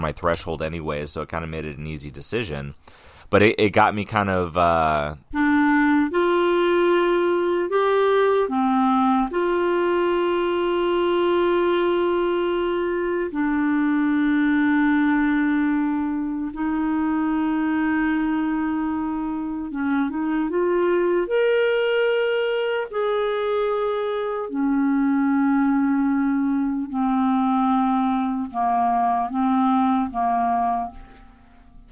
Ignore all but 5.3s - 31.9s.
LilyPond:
\new Staff \with { instrumentName = "clarinet" } { \time 4/4 \tempo 4 = 75 d'4 f'2 g'4 | c'4 f'2.~ | f'2 d'2~ | d'2 dis'2~ |
dis'2 cis'8 dis'8 f'4 | ais'2 gis'2 | cis'2. c'4~ | c'4 ais4 c'4 ais4 | }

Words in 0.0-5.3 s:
my threshold anyway. So it kind of made it an easy decision. But it, it got me kind of uh,